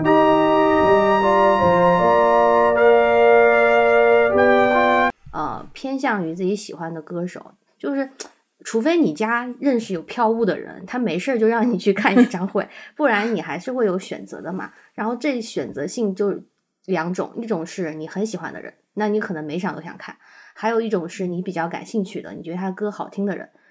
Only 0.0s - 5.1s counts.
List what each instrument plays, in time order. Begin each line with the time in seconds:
0.00 tuba D#4, trombone G4, horn D#5, trumpet A#5
0.82 tuba G3
1.22 trombone F4, horn D5
1.59 tuba F3, horn C5
1.98 tuba A#3, horn D5
2.74 trombone A#4, trumpet F5
4.29 tuba B3, trombone G4
4.37 trumpet G5
4.73 trombone F4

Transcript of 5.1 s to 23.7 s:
呃偏向于自己喜欢的歌手，就是除非你家认识有票务的人，他没事儿就让你去看演唱会，不然你还是会有选择的嘛。然后这选择性就两种，一种是你很喜欢的人，那你可能每场都想看；还有一种是你比较感兴趣的，你觉得他歌好听的人，